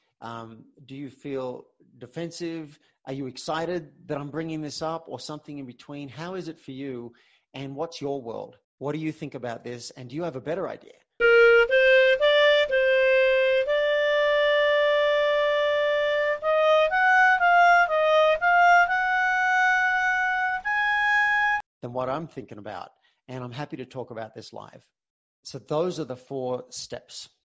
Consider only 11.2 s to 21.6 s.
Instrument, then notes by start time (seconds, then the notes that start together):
clarinet
11.20 A#4
11.68 C5
12.19 D5
12.69 C5
13.66 D5
16.41 D#5
16.90 F#5
17.39 F5
17.87 D#5
18.40 F5
18.87 F#5
20.63 G#5